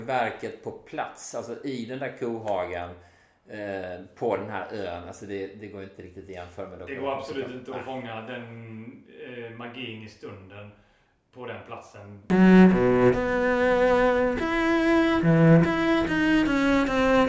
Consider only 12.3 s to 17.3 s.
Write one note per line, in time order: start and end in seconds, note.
12.30 12.71 F#3
12.72 13.13 B2
13.13 14.37 B3
14.39 15.22 E4
15.22 15.64 E3
15.64 16.05 E4
16.07 16.46 D#4
16.46 16.87 C#4
16.87 17.28 C4